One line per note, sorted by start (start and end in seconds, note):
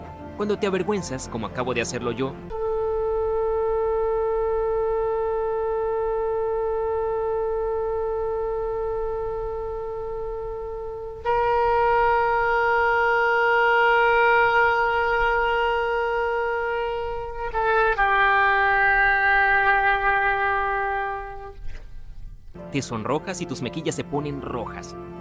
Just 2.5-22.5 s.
2.50 11.23 A4
11.24 17.51 A#4
17.52 17.96 A4
17.96 21.54 G4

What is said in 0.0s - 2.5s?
Cuando te avergüenzas, como acabo de hacerlo yo,